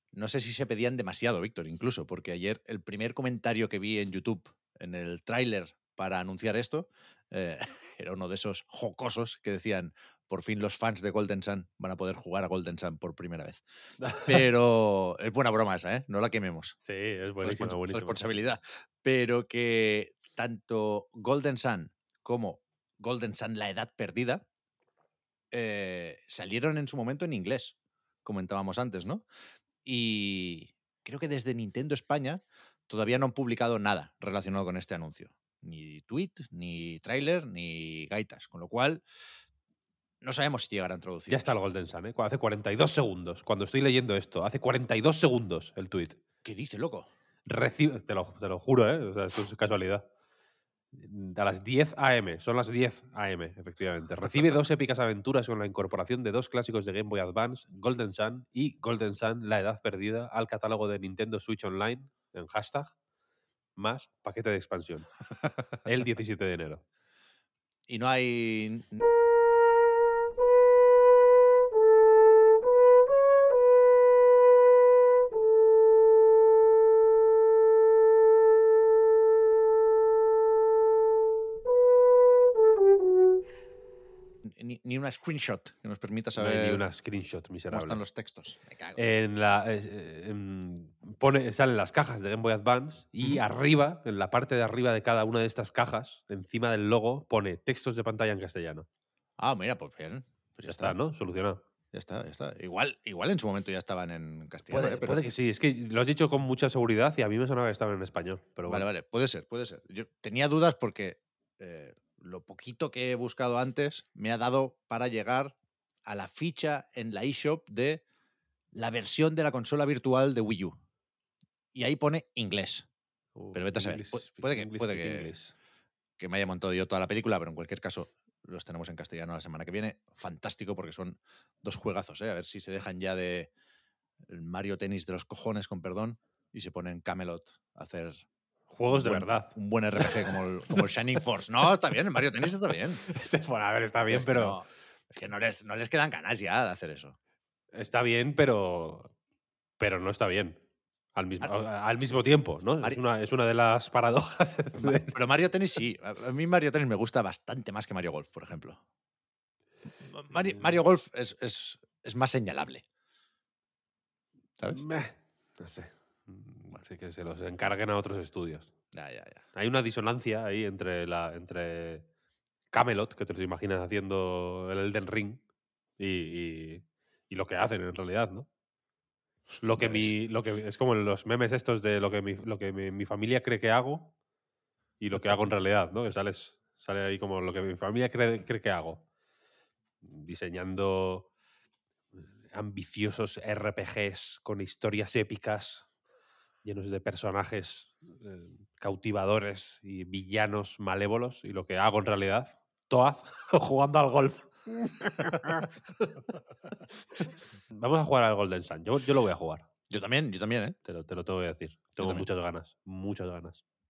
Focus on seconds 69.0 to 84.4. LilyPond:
\new Staff \with { instrumentName = "horn" } { \time 4/4 \tempo 4 = 133 ais'2. b'4~ | b'2 a'2 | b'4 cis''4 b'2~ | b'2 a'2~ |
a'1~ | a'1~ | a'1 | b'2 a'8 g'8 fis'4 | }